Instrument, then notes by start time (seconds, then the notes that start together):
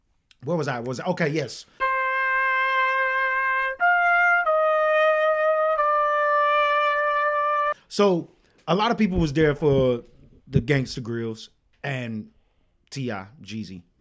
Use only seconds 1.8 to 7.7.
trumpet
1.80 C5
3.79 F5
4.45 D#5
5.77 D5